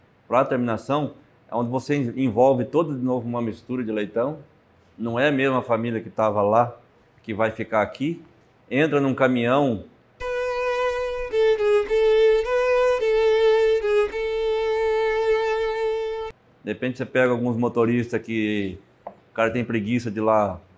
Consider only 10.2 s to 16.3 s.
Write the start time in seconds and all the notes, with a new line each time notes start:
10.20 B4
11.31 A4
11.58 G#4
11.88 A4
12.44 B4
13.00 A4
13.81 G#4
14.11 A4